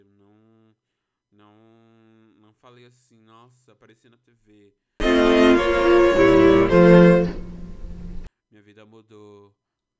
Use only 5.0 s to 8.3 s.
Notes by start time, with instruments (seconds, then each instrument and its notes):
5.00 cello A3, viola C4, violin F4 D#5
5.55 viola F3, cello A#3, violin C#5
6.14 cello A#2, viola G3, violin E4
6.68 cello F3, viola A3, violin F4 C5